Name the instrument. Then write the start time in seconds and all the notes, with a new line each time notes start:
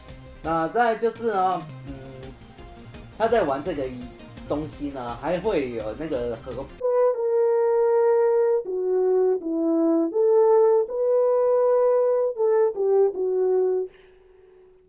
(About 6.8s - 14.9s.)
horn
6.80 B4
7.14 A#4
8.65 F#4
9.41 E4
10.11 A4
10.88 B4
12.36 A4
12.75 G4
13.14 F#4